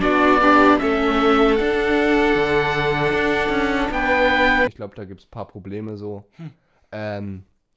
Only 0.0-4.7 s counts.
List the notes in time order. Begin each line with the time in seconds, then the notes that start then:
0.00 B3 D4 F#4 D5
0.41 D4 G4
0.78 A3 C#4 A4 E5
1.55 D4 F#5
2.35 D3
3.13 D4
3.49 C#4
3.90 B3 B4 G5